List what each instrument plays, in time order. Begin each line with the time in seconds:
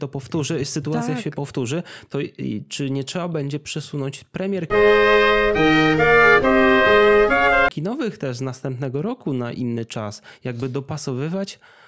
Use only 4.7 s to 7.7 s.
4.70 tuba G#3, viola G#4, oboe C5, trumpet D#5
5.53 tuba D#3, viola A#4, oboe D#5, trumpet G5
5.96 tuba A#3, oboe D5, trumpet F5
6.21 viola G#4
6.41 tuba C4, viola G4, oboe C5, trumpet D#5
6.85 tuba G#3, viola G#4
7.28 tuba C#4, oboe C#5, trumpet F5
7.51 oboe C5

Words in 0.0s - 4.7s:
to powtórzy, sytuacja tak. się powtórzy, to czy nie trzeba będzie przesunąć premier